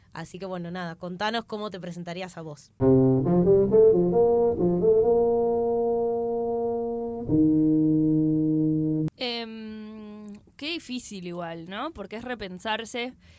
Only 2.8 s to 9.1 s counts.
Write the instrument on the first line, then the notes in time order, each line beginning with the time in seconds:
tuba
2.80 C3
3.25 F3
3.44 G3
3.70 A3
3.93 F3
4.12 A#3
4.59 F3
4.80 A3
5.02 A#3
7.28 D#3